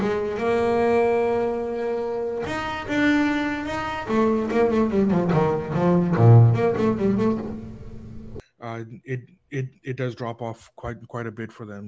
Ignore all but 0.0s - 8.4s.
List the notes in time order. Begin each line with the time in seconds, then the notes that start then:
0.00 G#3
0.37 A#3
2.46 D#4
2.87 D4
3.65 D#4
4.08 A3
4.51 A#3
4.70 A3
4.90 G3
5.10 F3
5.32 D#3
5.74 F3
6.16 A#2
6.54 A#3
6.77 A3
6.98 G3
7.17 A3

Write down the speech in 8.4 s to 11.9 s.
uh, it it it does drop off quite quite a bit for them.